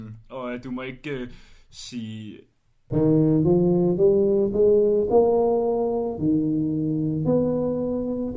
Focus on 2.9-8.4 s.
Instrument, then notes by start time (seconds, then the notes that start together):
tuba
2.91 D#3
3.44 F3
3.97 G3
4.53 G#3
5.10 A#3
6.18 D#3
7.25 B3